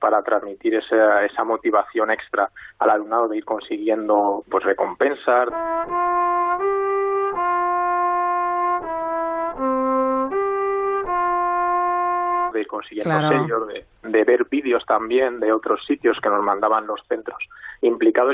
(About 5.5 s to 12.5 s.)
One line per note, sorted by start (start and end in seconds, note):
5.50 5.87 E4
5.87 6.58 F4
6.58 7.32 G4
7.35 8.82 F4
8.82 9.56 E4
9.56 10.30 C4
10.30 11.04 G4
11.06 12.51 F4